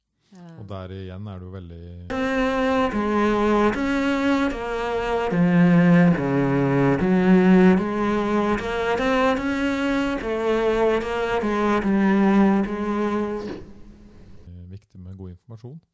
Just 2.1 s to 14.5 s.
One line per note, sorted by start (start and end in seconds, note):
2.10 2.91 C4
2.92 3.73 G#3
3.74 4.51 C#4
4.51 5.31 A#3
5.31 6.12 F3
6.17 6.98 C#3
7.00 7.77 F#3
7.77 8.58 G#3
8.59 8.98 A#3
8.98 9.37 C4
9.37 10.18 C#4
10.21 11.01 A3
11.01 11.41 A#3
11.41 11.82 G#3
11.82 12.63 G3
12.66 13.47 G#3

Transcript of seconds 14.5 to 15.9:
viktig med god informasjon.